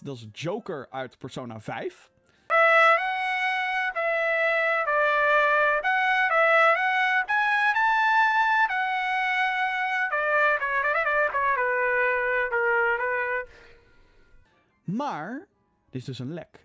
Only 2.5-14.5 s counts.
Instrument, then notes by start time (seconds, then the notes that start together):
trumpet
2.50 E5
2.97 F#5
3.94 E5
4.86 D5
5.83 F#5
6.30 E5
6.75 F#5
7.27 G#5
7.74 A5
8.68 F#5
10.10 D5
10.60 C#5
10.83 D5
10.94 E5
11.05 D5
11.32 C#5
11.56 B4
12.51 A#4
12.98 B4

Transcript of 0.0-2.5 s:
Dat is Joker uit Persona 5.